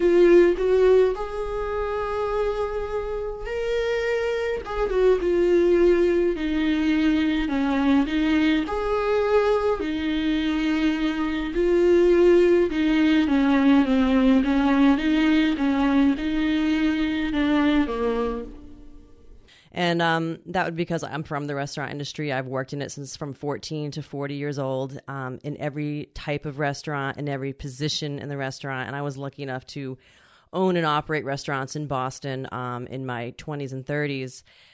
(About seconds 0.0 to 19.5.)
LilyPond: \new Staff \with { instrumentName = "viola" } { \time 4/4 \tempo 4 = 104 f'4 fis'4 gis'2~ | gis'2 ais'2 | gis'8 fis'8 f'2 dis'4~ | dis'4 cis'4 dis'4 gis'4~ |
gis'4 dis'2. | f'2 dis'4 cis'4 | c'4 cis'4 dis'4 cis'4 | dis'2 d'4 ais4 | }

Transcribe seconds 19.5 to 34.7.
And um, that would be because I'm from the restaurant industry. I've worked in it since from 14 to 40 years old um, in every type of restaurant, in every position in the restaurant. And I was lucky enough to own and operate restaurants in Boston um, in my 20s and 30s.